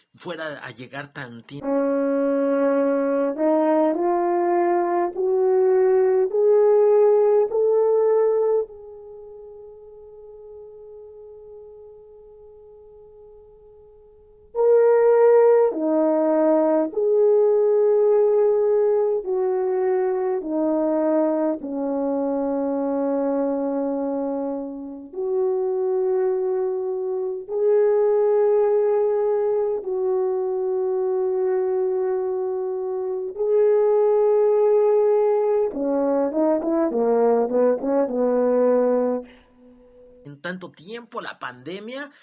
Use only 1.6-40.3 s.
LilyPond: \new Staff \with { instrumentName = "horn" } { \time 4/4 \tempo 4 = 51 cis'4. dis'8 f'4 fis'4 | gis'4 a'4 gis'2~ | gis'2. ais'4 | dis'4 gis'2 fis'4 |
dis'4 cis'2. | fis'2 gis'2 | fis'2. gis'4~ | gis'4 cis'8 dis'16 e'16 ais8 b16 cis'16 b4 | }